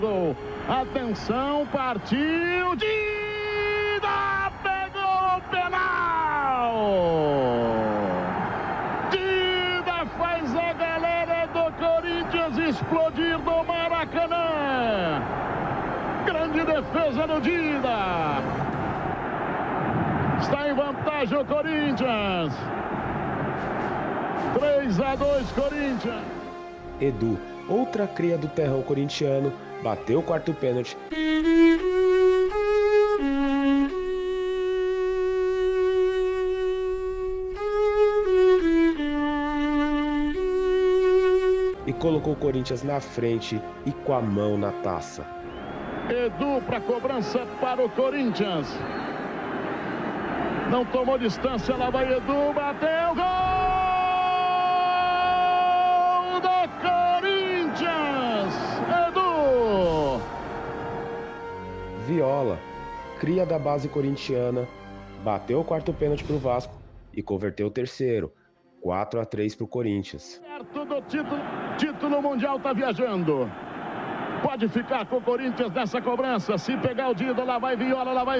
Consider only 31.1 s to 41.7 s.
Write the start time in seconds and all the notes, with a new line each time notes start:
31.11 D#4
31.43 E4
31.79 F#4
32.50 G#4
33.19 C#4
33.89 F#4
37.55 G#4
38.25 F#4
38.60 E4
38.96 D4
40.34 F#4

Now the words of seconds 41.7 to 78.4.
e colocou o Corinthians na frente e com a mão na taça. Edu para cobrança para o Corinthians. Não tomou distância, lá vai Edu, bateu, gol do Corinthians! Edu! Viola, cria da base corintiana, bateu o quarto pênalti para o Vasco e converteu o terceiro, 4 a 3 para o Corinthians. Perto do título, título mundial tá viajando. Pode ficar com o Corinthians nessa cobrança. Se pegar o Dido, lá vai Viola, lá vai